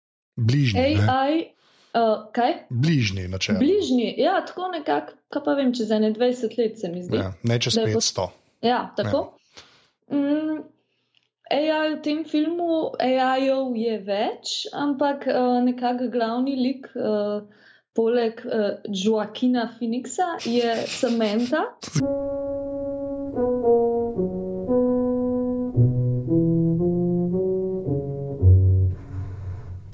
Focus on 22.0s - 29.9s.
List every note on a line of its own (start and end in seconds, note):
22.00 23.33 C#4
23.36 23.62 B3
23.62 24.15 A#3
24.16 24.67 F#3
24.67 25.73 B3
25.75 26.27 B2
26.27 26.78 E3
26.78 27.31 F3
27.31 27.84 F#3
27.86 28.39 C#3
28.40 28.93 F#2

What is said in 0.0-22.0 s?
Bližnji. AI, uh, kaj? Bližnji, načeloma. Bližnji, ja, tako nekako, kaj pa vem, čez 21 let se mi zdi. Ja, ne čez 500. Ja, tako. Ja. Mm, AI v tem filmu, AI-ov je več, ampak uh, nekako glavni lik. Uh, Poleg uh, Joaquina Phoenixa je Samantha.